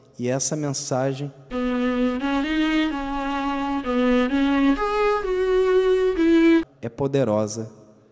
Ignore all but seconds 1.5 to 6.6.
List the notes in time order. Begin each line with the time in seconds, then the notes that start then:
1.51 B3
2.20 C#4
2.43 D#4
2.90 C#4
3.84 B3
4.29 C#4
4.76 G#4
5.23 F#4
6.16 E4